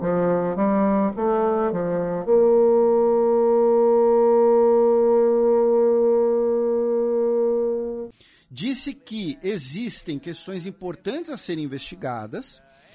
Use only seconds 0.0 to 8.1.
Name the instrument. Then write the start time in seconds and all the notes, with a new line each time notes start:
bassoon
0.00 F3
0.55 G3
1.16 A3
1.71 F3
2.25 A#3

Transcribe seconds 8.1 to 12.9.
disse que existem questões importantes a serem investigadas,